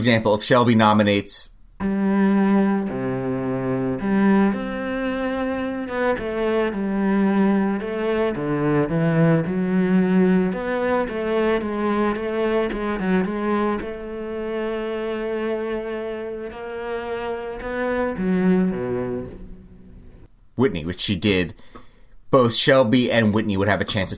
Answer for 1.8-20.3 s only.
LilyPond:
\new Staff \with { instrumentName = "cello" } { \time 4/4 \tempo 4 = 110 g2 c2 | g4 c'2~ c'8 b8 | a4 g2 a4 | d4 e4 fis2 |
b4 a4 gis4 a4 | gis8 fis8 gis4 a2~ | a2. ais4~ | ais4 b4 fis4 b,4 | }